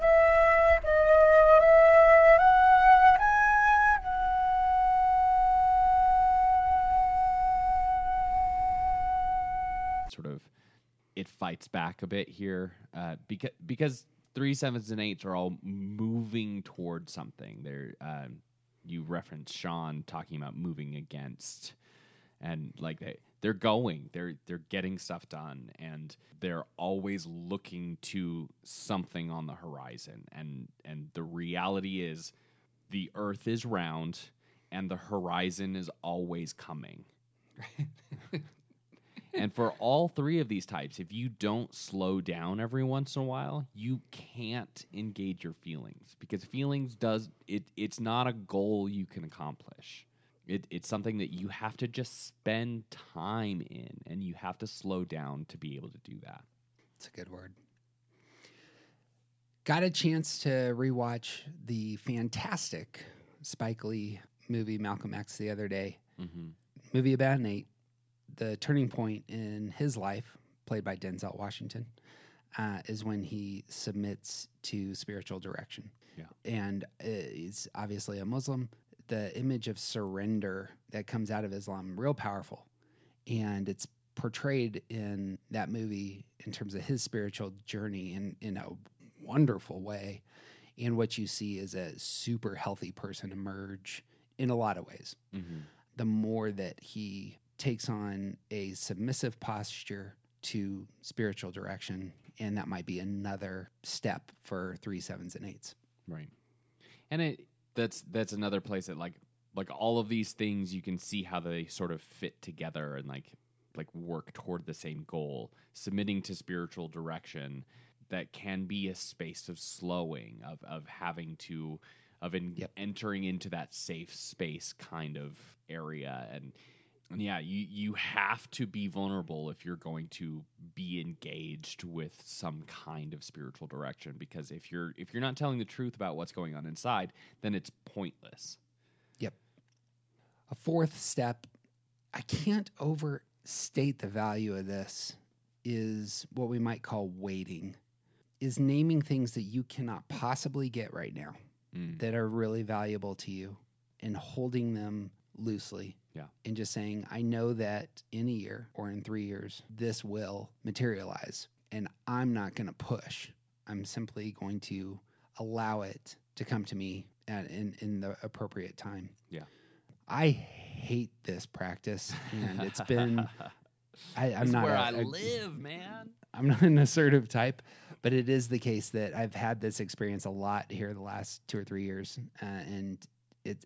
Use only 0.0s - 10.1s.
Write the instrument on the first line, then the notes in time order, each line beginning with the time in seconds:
flute
0.00 E5
0.83 D#5
1.60 E5
2.38 F#5
3.18 G#5
3.97 F#5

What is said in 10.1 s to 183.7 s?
sort of it fights back a bit here uh, because because three sevens and eights are all moving towards something. They're um, you referenced Sean talking about moving against and like they they're going they're they're getting stuff done and they're always looking to something on the horizon. And and the reality is the earth is round and the horizon is always coming and for all three of these types if you don't slow down every once in a while you can't engage your feelings. Because feelings does it it's not a goal you can accomplish. It, it's something that you have to just spend time in and you have to slow down to be able to do that. It's a good word. Got a chance to rewatch the fantastic Spike Lee movie Malcolm X the other day. Mm-hmm. Movie about Nate, the turning point in his life, played by Denzel Washington, uh, is when he submits to spiritual direction. Yeah. And uh, he's obviously a Muslim. The image of surrender that comes out of Islam, real powerful and it's portrayed in that movie in terms of his spiritual journey in in a wonderful way and what you see is a super healthy person emerge in a lot of ways the more that he takes on a submissive posture to spiritual direction, and that might be another step for three sevens and eights. Right. And it that's that's another place that like like all of these things you can see how they sort of fit together and like like work toward the same goal. Submitting to spiritual direction that can be a space of slowing of of having to of in, Yep. entering into that safe space kind of area and and yeah, you you have to be vulnerable if you're going to be engaged with some kind of spiritual direction because if you're if you're not telling the truth about what's going on inside, then it's pointless. Yep. A fourth step, I can't overstate the value of this, is what we might call waiting, is naming things that you cannot possibly get right now Mm. that are really valuable to you and holding them loosely. Yeah. And just saying, I know that in a year or in three years, this will materialize. And I'm not going to push. I'm simply going to allow it to come to me at, in, in the appropriate time. Yeah. I hate this practice. And it's been, I, I'm It's not where a- I a- live, man. I'm not an assertive type, but it is the case that I've had this experience a lot here the last two or three years, uh, and it's